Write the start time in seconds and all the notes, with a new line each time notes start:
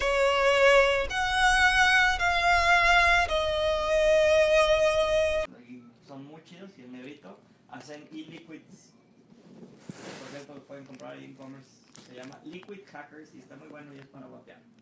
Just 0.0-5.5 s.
0.00 C#5
1.10 F#5
2.18 F5
3.28 D#5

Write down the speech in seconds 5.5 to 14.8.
Y son muy chidos. Y el negrito hacen e-liquids. Por cierto, lo pueden comprar en e-commerce. Se llama Liquid Hackers y está muy bueno y es para vapear.